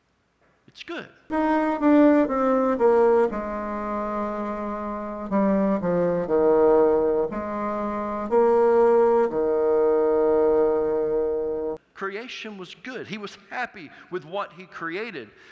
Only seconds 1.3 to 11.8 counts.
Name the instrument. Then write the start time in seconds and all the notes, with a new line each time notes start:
bassoon
1.30 D#4
1.80 D4
2.28 C4
2.78 A#3
3.30 G#3
5.29 G3
5.80 F3
6.26 D#3
7.30 G#3
8.29 A#3
9.30 D#3